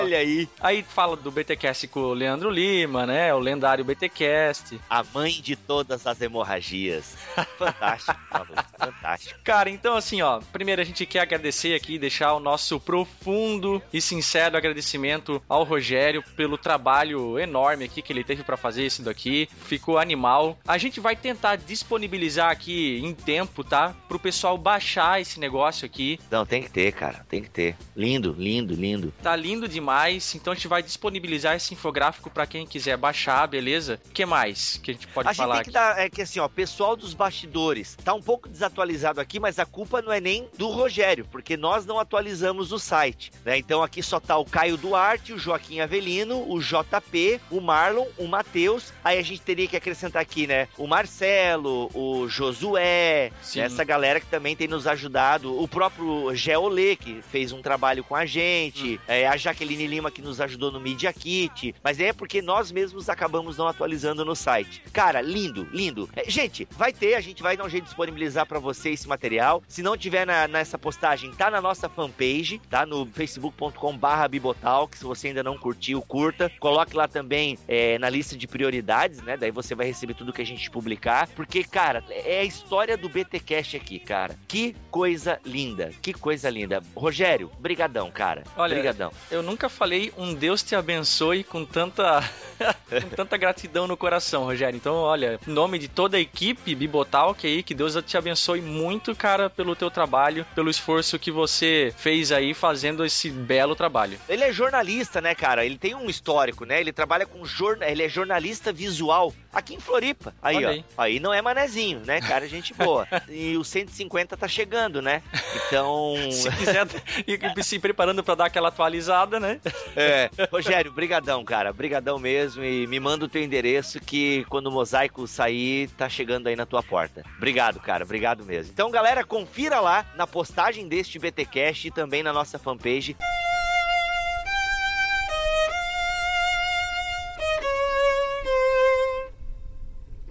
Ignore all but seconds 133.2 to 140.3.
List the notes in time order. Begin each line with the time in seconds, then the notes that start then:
133.20 F5
134.45 G5
135.28 D#5
135.70 F5
137.39 D#5
137.62 C#5
138.44 C5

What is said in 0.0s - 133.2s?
Olha aí, Aí fala do BTcast com o Leandro Lima, né? O lendário BTcast. a mãe de todas as hemorragias. Fantástico, fantástico. Cara, então assim, ó, primeiro a gente quer agradecer aqui e deixar o nosso profundo e sincero agradecimento ao Rogério pelo trabalho enorme aqui que ele teve pra fazer isso daqui. Ficou animal. A gente vai tentar disponibilizar aqui em tempo, tá? Pro pessoal baixar esse negócio aqui. Não, tem que ter, cara, tem que ter. Lindo, lindo, lindo. Tá lindo demais, então a gente vai disponibilizar esse infográfico pra quem quiser baixar, beleza? O que mais que a gente pode a gente falar tem que aqui? dar, é que assim, ó, pessoal dos bastidores, tá um pouco desatualizado aqui, mas a culpa não é nem do Rogério, porque nós não atualizamos o site, né? Então aqui só tá o Caio Duarte, o Joaquim Avelino, o JP, o Marlon, o Matheus. Aí a gente teria que acrescentar aqui, né? O Marcelo, o Josué, Sim. essa galera que também tem nos ajudado. O próprio Geolê, que fez um trabalho com a gente. É, a Jaqueline Lima, que nos ajudou no Media Kit. Mas é porque nós mesmos acabamos não atualizando no site. Cara, lindo, lindo. É, gente, vai ter, a gente vai dar um jeito de disponibilizar pra você esse material. Se não tiver na- nessa postagem, tá na nossa fanpage, tá? No facebook.com barra Bibotalk. Se você ainda não curtiu, curta. Coloque lá também é, na lista de prioridades, né? Daí você vai receber tudo que a gente publicar. Porque, cara, é a história do BTcast aqui, cara. Que coisa linda, que coisa linda. Rogério, brigadão, cara. Olha, brigadão. Eu nunca falei um Deus te abençoe com tanta com tanta gratidão no coração, Rogério. Então, olha, em nome de toda a equipe Bibotalk aí, que Deus te abençoe muito, cara, pelo teu trabalho, pelo esforço que você fez aí fazendo esse belo trabalho. Ele é jornalista, né, cara? Ele tem um histórico, né? Ele trabalha com jornal, ele é jornalista visual aqui em Floripa. Aí, Olha ó. aí. Aí não é manezinho, né, cara? Gente boa. E o 150 tá chegando, né? Então, Se quiser ir se preparando pra dar aquela atualizada, né? é, Rogério, brigadão, cara. Brigadão mesmo e me manda o teu endereço que quando o mosaico sair, tá chegando aí na tua porta. Obrigado, cara. Obrigado mesmo. Então, galera, confira lá na postagem deste BTcast e também na nossa fanpage.